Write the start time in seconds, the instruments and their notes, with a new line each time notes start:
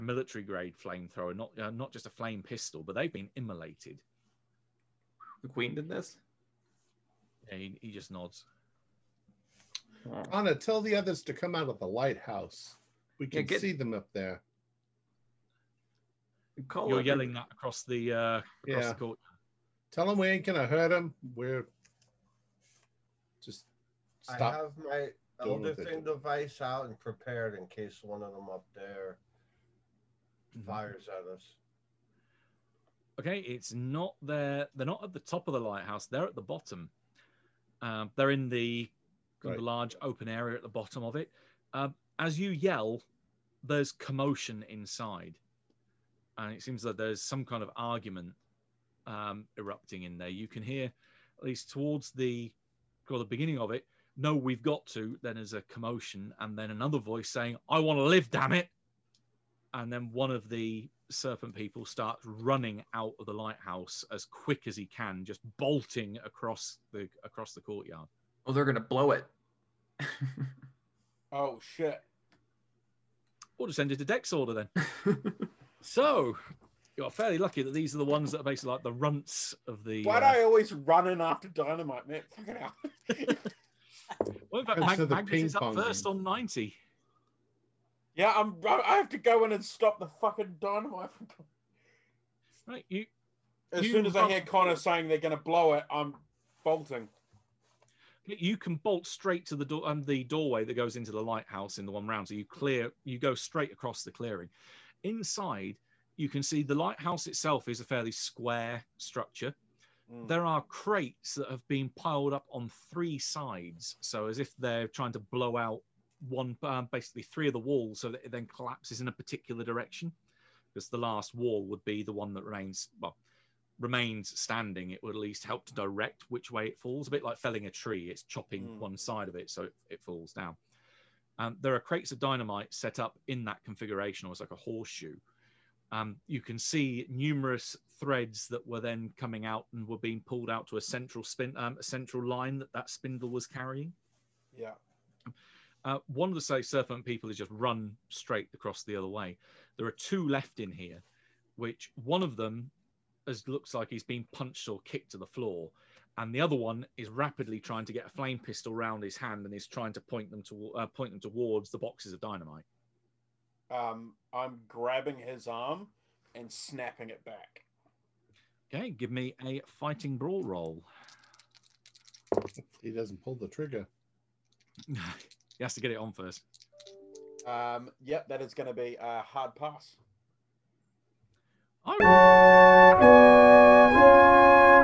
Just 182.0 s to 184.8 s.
182.00 tuba F#3, trombone F#4, horn C#5, trumpet A5
182.98 tuba B3, horn D5, trumpet G#5
183.93 tuba C#4, trombone F4, horn C#5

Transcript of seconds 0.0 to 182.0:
military grade flamethrower, not uh, not just a flame pistol, but they've been immolated." The queen did this. Yeah, he, he just nods. Oh. Anna, tell the others to come out of the lighthouse. We Yeah, can get- see them up there. Call You're yelling that across the uh, across Yeah. the court. Tell them we ain't gonna hurt them. We're just I have my doing elder thing device out and prepared in case one of them up there Mhm. fires at us. Okay, it's not there. They're not at the top of the lighthouse. They're at the bottom. Um, they're in the, kind of Right. the large open area at the bottom of it. Um, as you yell, there's commotion inside, and it seems that there's some kind of argument um, erupting in there. You can hear, at least towards the, or the beginning of it. No, we've got to. Then there's a commotion, and then another voice saying, "I want to live, damn it!" And then one of the serpent people starts running out of the lighthouse as quick as he can, just bolting across the across the courtyard. Oh, they're gonna blow it. Oh shit! We'll just send it to Dex order then. so you're fairly lucky that these are the ones that are basically like the runts of the. Why do uh, I always run in after dynamite, man? Fucking hell. well, in fact, Mag- of the Magnus is ping up pong first on ninety. yeah, I'm. I have to go in and stop the fucking dynamite from. Right, you As You soon as I hear Connor saying they're going to blow it, I'm bolting. you can bolt straight to the door um, the doorway that goes into the lighthouse in the one round. So you clear, you go straight across the clearing. Inside, you can see the lighthouse itself is a fairly square structure. Mm. There are crates that have been piled up on three sides, so as if they're trying to blow out one, um, basically three of the walls, so that it then collapses in a particular direction. Because the last wall would be the one that remains, well, remains standing. It would at least help to direct which way it falls. A bit like felling a tree; it's chopping Mm. one side of it so it, it falls down. Um, there are crates of dynamite set up in that configuration, almost like a horseshoe. Um, you can see numerous threads that were then coming out and were being pulled out to a central spin, um, a central line that that spindle was carrying. Yeah. Uh, one of the say serpent people is just run straight across the other way. There are two left in here, which one of them as looks like he's been punched or kicked to the floor, and the other one is rapidly trying to get a flame pistol round his hand and is trying to point them to uh, point them towards the boxes of dynamite. Um, I'm grabbing his arm and snapping it back. Okay, give me a fighting brawl roll. He doesn't pull the trigger. he has to get it on first. Um, yep, that is going to be a hard pass. I